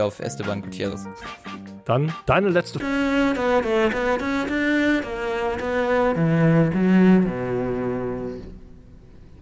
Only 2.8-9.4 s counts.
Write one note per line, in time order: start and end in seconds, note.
2.80 3.35 C#4
3.35 3.63 B3
3.63 3.91 A3
3.92 4.20 B3
4.20 4.48 C#4
4.48 5.03 D4
5.03 5.59 A#3
5.59 6.15 B3
6.15 6.71 E3
6.74 7.26 F#3
7.26 8.38 B2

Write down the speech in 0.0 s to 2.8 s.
auf Esteban Gutierrez. Dann deine letzte